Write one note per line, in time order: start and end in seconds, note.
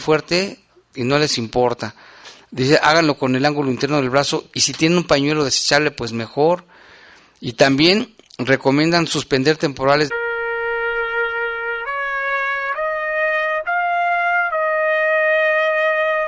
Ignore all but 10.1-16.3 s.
10.10 11.85 A#4
11.85 12.74 C#5
12.74 13.63 D#5
13.65 14.51 F5
14.51 16.27 D#5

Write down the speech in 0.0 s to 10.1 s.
fuerte y no les importa. Dice, háganlo con el ángulo interno del brazo y si tienen un pañuelo desechable, pues mejor. Y también recomiendan suspender temporales